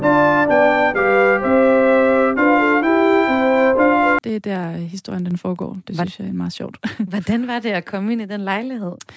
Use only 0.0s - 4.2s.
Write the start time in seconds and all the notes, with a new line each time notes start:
0.00 D4 F4 D5 A5
0.46 B3 D4 G5
0.93 G3 G4 B4 F5
1.39 C4 C5 E5
2.36 D4 F4 B4 F5
2.59 A4
2.81 E4 G4 G5
3.26 C4 C5
3.76 D4 F4 F5
4.02 B4